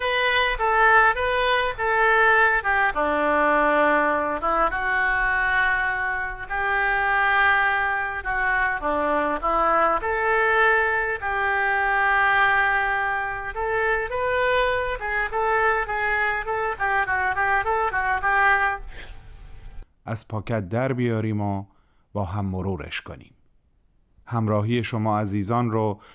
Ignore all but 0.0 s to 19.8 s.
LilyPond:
\new Staff \with { instrumentName = "oboe" } { \time 4/4 \tempo 4 = 102 b'4 a'4 b'4 a'4~ | a'8 g'8 d'2~ d'8 e'8 | fis'2. g'4~ | g'2 fis'4 d'4 |
e'4 a'2 g'4~ | g'2. a'4 | b'4. gis'8 a'4 gis'4 | a'8 g'8 fis'8 g'8 a'8 fis'8 g'4 | }